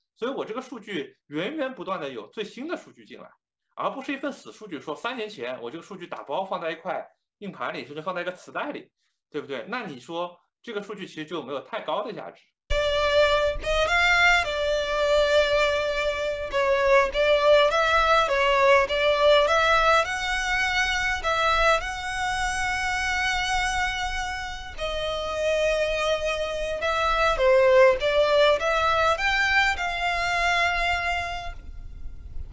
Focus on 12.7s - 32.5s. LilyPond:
\new Staff \with { instrumentName = "violin" } { \time 4/4 \tempo 4 = 102 d''4. dis''8 f''4 d''4~ | d''2~ d''8 cis''4 d''8~ | d''8 e''4 cis''4 d''4 e''8~ | e''8 fis''2 e''4 fis''8~ |
fis''1~ | fis''8 dis''2.~ dis''8 | e''4 c''4 d''4 e''4 | g''4 f''2. | }